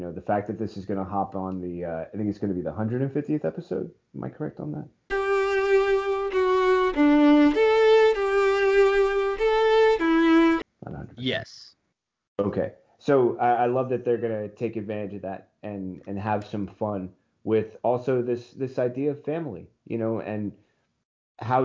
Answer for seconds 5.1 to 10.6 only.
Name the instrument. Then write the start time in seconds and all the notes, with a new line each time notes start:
violin
5.10 G4
6.32 F#4
6.95 D4
7.54 A4
8.14 G4
9.38 A4
9.99 E4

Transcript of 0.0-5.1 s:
know the fact that this is going to hop on the uh, I think it's going to be the 150th episode. Am I correct on that?